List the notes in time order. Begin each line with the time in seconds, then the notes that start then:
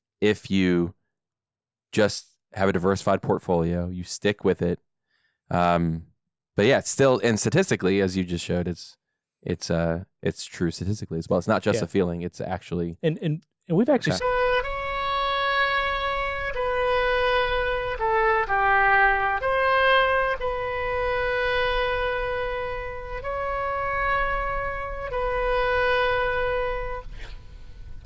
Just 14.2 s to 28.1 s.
14.20 B4
14.62 C#5
16.54 B4
17.99 A4
18.47 G4
19.41 C5
20.39 B4
23.22 C#5
25.11 B4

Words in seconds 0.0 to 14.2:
if you just have a diversified portfolio, you stick with it. Um, but yeah, it's still and statistically, as you just showed, it's it's uh it's true statistically as well. It's not just Yeah. a feeling; it's actually And and and we've actually Okay.